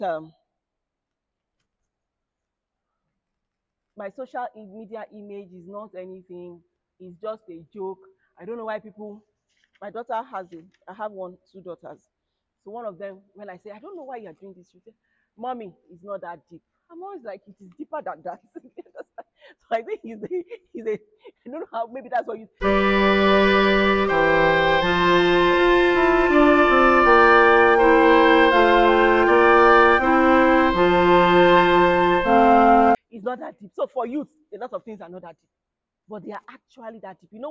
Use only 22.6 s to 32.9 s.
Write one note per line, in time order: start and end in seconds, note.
22.61 24.10 G3
22.61 24.83 G4
22.61 24.07 B4
22.61 24.08 D5
24.07 24.81 E3
24.07 26.30 C5
24.07 24.81 G5
24.81 25.55 F3
24.81 27.79 F4
24.81 27.03 A5
25.56 25.93 F4
25.94 26.29 E4
26.29 26.66 D4
26.29 27.78 D5
26.69 27.04 C4
27.04 28.52 A#3
27.04 28.51 G5
27.78 28.51 E4
27.78 29.26 C5
28.51 29.27 A3
28.51 29.99 F4
28.51 28.86 F5
28.86 30.71 G5
29.26 29.98 A#3
29.26 30.00 D5
29.98 30.72 C4
29.98 30.74 E4
29.98 32.95 C5
30.73 32.21 F3
30.73 32.22 F4
30.73 32.23 A5
32.23 32.95 A3
32.23 32.95 C4
32.23 32.95 F5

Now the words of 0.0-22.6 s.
um, my social media image is not anything, it's just a joke. I don't know why people, my daughter has it. I have one, two daughters. So one of them, when I say, I don't know why you're doing this, she say, Mommy, it's not that deep. I'm always like, it is deeper than that. so I think he's a, he's a, I don't know how, maybe that's why